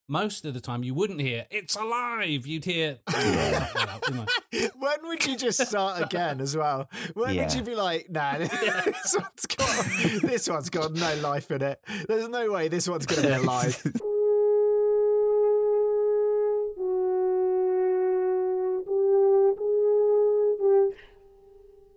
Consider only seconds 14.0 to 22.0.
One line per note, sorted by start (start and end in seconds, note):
14.00 16.76 G#4
16.76 18.86 F#4
18.86 19.56 G4
19.56 20.59 G#4
20.59 20.94 G4